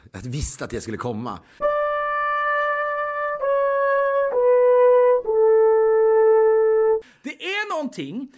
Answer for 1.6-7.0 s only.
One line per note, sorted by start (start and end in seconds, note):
1.60 3.40 D5
3.40 4.31 C#5
4.32 5.23 B4
5.24 7.02 A4